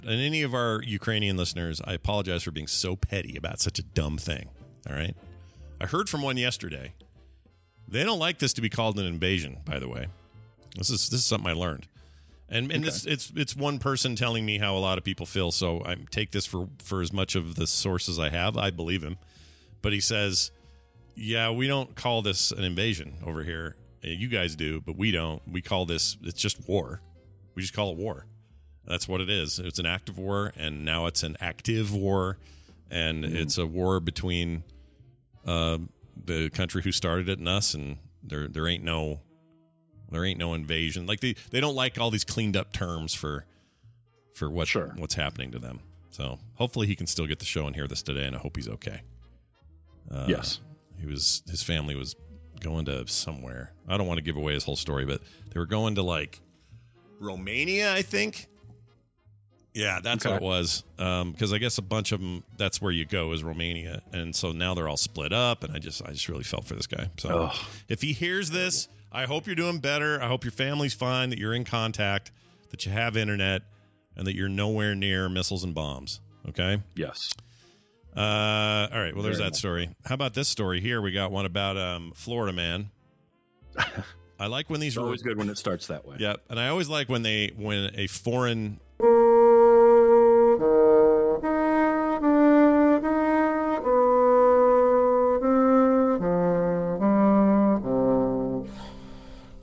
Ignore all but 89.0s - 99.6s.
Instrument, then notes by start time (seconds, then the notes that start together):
bassoon
89.00 A#3
90.57 D#3
91.41 D#4
92.20 D4
93.01 D#4
93.82 B3
95.40 C4
96.19 F3
96.99 G3
97.82 C3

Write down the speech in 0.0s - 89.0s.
And any of our Ukrainian listeners, I apologize for being so petty about such a dumb thing. All right. I heard from one yesterday. They don't like this to be called an invasion, by the way. This is this is something I learned. And and it's it's it's one person telling me how a lot of people feel, so I take this for for as much of the sources I have. I believe him. But he says, "Yeah, we don't call this an invasion over here. You guys do, but we don't. We call this it's just war. We just call it war." That's what it is. It's an active war, and now it's an active war, and it's a war between uh, the country who started it and us. And there, there ain't no, there ain't no invasion. Like they, they don't like all these cleaned up terms for, for what, Sure. what's happening to them. So hopefully he can still get the show and hear this today, and I hope he's okay. Uh, yes. He was, his family was going to somewhere. I don't want to give away his whole story, but they were going to like Romania, I think. Yeah, that's Okay. what it was. Um, because I guess a bunch of them, that's where you go is Romania, and so now they're all split up. And I just, I just really felt for this guy. So Ugh. if he hears this, I hope you're doing better. I hope your family's fine, that you're in contact, that you have internet, and that you're nowhere near missiles and bombs. Okay. Yes. Uh, all right. Well, there's that story. How about this story here? We got one about um, Florida man. I like when these It's are always good when it starts that way. Yep, and I always like when they when a foreign